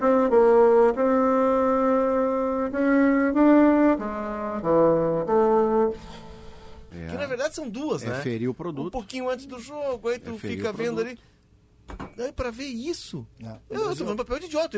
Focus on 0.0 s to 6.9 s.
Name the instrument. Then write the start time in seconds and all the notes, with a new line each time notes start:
bassoon
0.00 C4
0.30 A#3
0.95 C4
2.71 C#4
3.33 D4
3.98 G#3
4.62 E3
5.26 A3